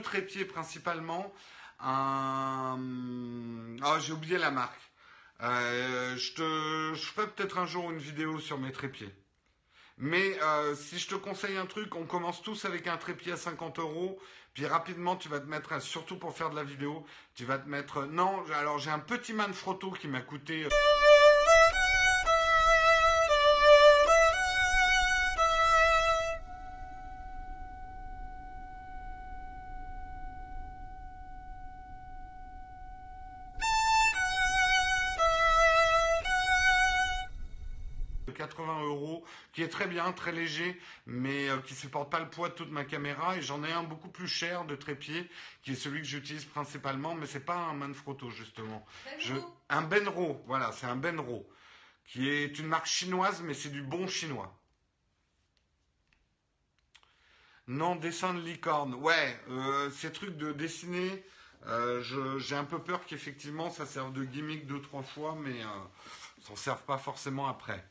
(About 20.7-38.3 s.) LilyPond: \new Staff \with { instrumentName = "violin" } { \time 4/4 \tempo 4 = 116 d''4. e''8 fis''4 e''4~ | e''4 d''4. e''8 fis''4~ | fis''4 e''2 fis''4~ | fis''1~ |
fis''1~ | fis''1~ | fis''4 a''4 fis''2 | e''2 fis''2 | }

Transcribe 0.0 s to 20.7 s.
trépieds principalement. Un... Oh, j'ai oublié la marque. Euh, je te, je ferai peut-être un jour une vidéo sur mes trépieds. Mais euh, si je te conseille un truc, on commence tous avec un trépied à 50 euros, puis rapidement tu vas te mettre, surtout pour faire de la vidéo, tu vas te mettre. Non, alors j'ai un petit Manfrotto qui m'a coûté